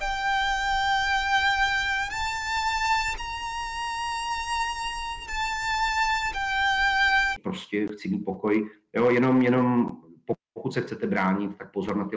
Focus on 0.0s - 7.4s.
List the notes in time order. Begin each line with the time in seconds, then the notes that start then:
0.00 G5
2.10 A5
3.17 A#5
5.27 A5
6.33 G5